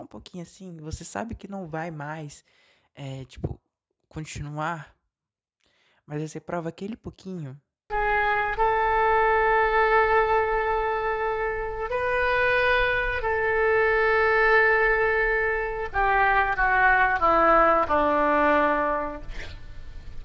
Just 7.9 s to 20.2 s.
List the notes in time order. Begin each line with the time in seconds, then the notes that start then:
7.90 G#4
8.57 A4
11.90 B4
13.22 A4
15.92 G4
16.56 F#4
17.19 E4
17.88 D4